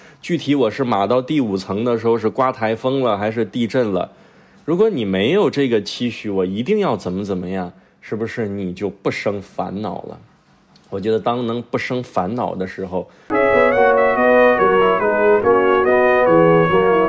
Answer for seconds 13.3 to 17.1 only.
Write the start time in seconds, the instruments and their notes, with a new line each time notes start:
13.30 tuba C#4, trombone G#4, horn C#5, trumpet E5
13.53 tuba B3
13.72 tuba A#3, trombone F#4, trumpet F#5
13.96 trumpet E5
14.15 tuba B3, horn B4, trumpet D#5
14.56 tuba F#3, horn A#4, trumpet C#5
14.79 trombone E4
14.99 tuba G#3, trombone D#4, horn G#4, trumpet B4
15.40 tuba A#3, trombone C#4, horn F#4, trumpet C#5
15.84 trombone B3, tuba B3, trumpet D#5
16.26 tuba E3, horn G#4, trumpet C#5
16.69 tuba F#3, trombone A#3, horn F#4
16.90 horn E4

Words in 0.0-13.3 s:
具体我是码到第五层的时候是刮台风了还是地震了？如果你没有这个期许，我一定要怎么怎么样，是不是你就不生烦恼了？我觉得当能不生烦恼的时候，